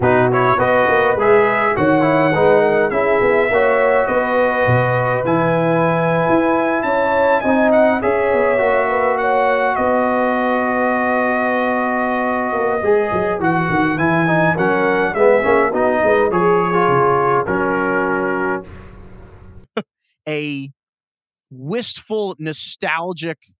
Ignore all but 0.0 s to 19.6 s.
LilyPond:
<<
  \new Staff \with { instrumentName = "trumpet" } { \time 4/4 \tempo 4 = 103 b'8 cis''8 dis''4 e''4 fis''4~ | fis''4 e''2 dis''4~ | dis''4 gis''2~ gis''8. a''16~ | a''8. gis''8 fis''8 e''2 fis''16~ |
fis''8. dis''2.~ dis''16~ | dis''2. fis''4 | gis''4 fis''4 e''4 dis''4 | cis''2 ais'2 | }
  \new Staff \with { instrumentName = "horn" } { \time 4/4 fis'4 b'2 cis''4 | b'8 ais'8 gis'4 cis''4 b'4~ | b'2.~ b'8. cis''16~ | cis''8. dis''4 cis''4. b'8 cis''16~ |
cis''8. b'2.~ b'16~ | b'1~ | b'4 ais'4 gis'4 fis'8 b'8 | gis'2 fis'2 | }
  \new Staff \with { instrumentName = "trombone" } { \time 4/4 dis'8 e'8 fis'4 gis'4 fis'8 e'8 | dis'4 e'4 fis'2~ | fis'4 e'2.~ | e'8. dis'4 gis'4 fis'4~ fis'16~ |
fis'1~ | fis'2 gis'4 fis'4 | e'8 dis'8 cis'4 b8 cis'8 dis'4 | gis'8. f'4~ f'16 cis'2 | }
  \new Staff \with { instrumentName = "tuba" } { \time 4/4 b,4 b8 ais8 gis4 dis4 | gis4 cis'8 b8 ais4 b4 | b,4 e4.~ e16 e'4 cis'16~ | cis'8. c'4 cis'8 b8 ais4~ ais16~ |
ais8. b2.~ b16~ | b4. ais8 gis8 fis8 e8 dis8 | e4 fis4 gis8 ais8 b8 gis8 | f4 cis4 fis2 | }
>>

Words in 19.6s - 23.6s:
a wistful, nostalgic